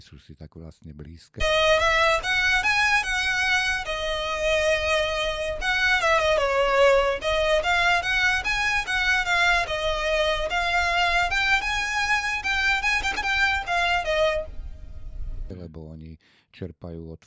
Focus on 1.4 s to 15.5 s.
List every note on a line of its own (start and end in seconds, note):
1.40 1.79 D#5
1.79 2.20 E5
2.23 2.63 F#5
2.63 3.03 G#5
3.03 3.85 F#5
3.85 5.58 D#5
5.61 6.01 F#5
6.01 6.19 E5
6.19 6.37 D#5
6.37 7.19 C#5
7.21 7.62 D#5
7.63 8.02 F5
8.02 8.43 F#5
8.44 8.85 G#5
8.87 9.25 F#5
9.25 9.66 F5
9.67 10.48 D#5
10.50 11.30 F5
11.30 11.61 G5
11.61 12.43 G#5
12.43 12.82 G5
12.82 13.02 G#5
13.03 13.13 G5
13.16 13.23 G#5
13.23 13.63 G5
13.67 14.04 F5
14.04 14.45 D#5